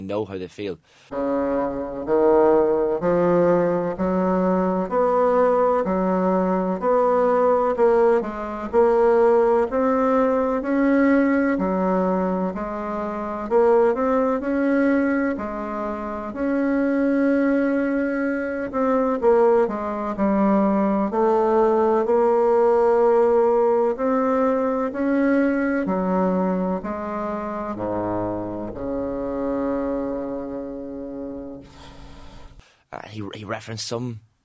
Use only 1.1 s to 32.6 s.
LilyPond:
\new Staff \with { instrumentName = "bassoon" } { \time 4/4 \tempo 4 = 63 cis4 dis4 f4 fis4 | b4 fis4 b4 ais8 gis8 | ais4 c'4 cis'4 fis4 | gis4 ais8 c'8 cis'4 gis4 |
cis'2~ cis'8 c'8 ais8 gis8 | g4 a4 ais2 | c'4 cis'4 fis4 gis4 | gis,4 cis2. | }